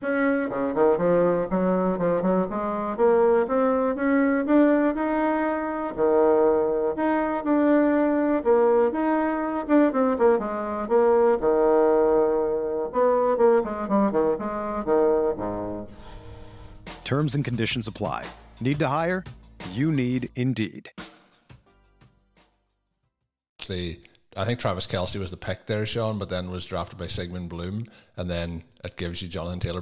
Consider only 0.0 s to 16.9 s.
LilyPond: \new Staff \with { instrumentName = "bassoon" } { \time 4/4 \tempo 4 = 121 cis'4 cis8 dis8 f4 fis4 | f8 fis8 gis4 ais4 c'4 | cis'4 d'4 dis'2 | dis2 dis'4 d'4~ |
d'4 ais4 dis'4. d'8 | c'8 ais8 gis4 ais4 dis4~ | dis2 b4 ais8 gis8 | g8 dis8 gis4 dis4 gis,4 | }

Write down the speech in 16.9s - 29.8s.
Terms and conditions apply. Need to hire? You need Indeed actually, I think Travis Kelce was the pick there, Sean, but then was drafted by Sigmund Bloom, and then it gives you Jonathan Taylor.